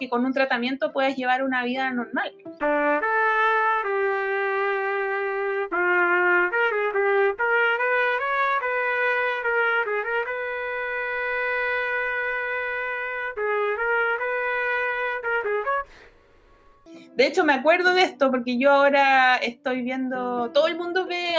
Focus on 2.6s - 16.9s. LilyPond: \new Staff \with { instrumentName = "trumpet" } { \time 4/4 \tempo 4 = 145 d'4 a'2 g'4~ | g'2.~ g'8 f'8~ | f'4. ais'8 gis'8 g'4 ais'8~ | ais'8 b'4 cis''4 b'4.~ |
b'8 ais'4 gis'8 ais'8 b'4.~ | b'1~ | b'2 gis'4 ais'4 | b'2~ b'8 ais'8 gis'8 cis''8 | }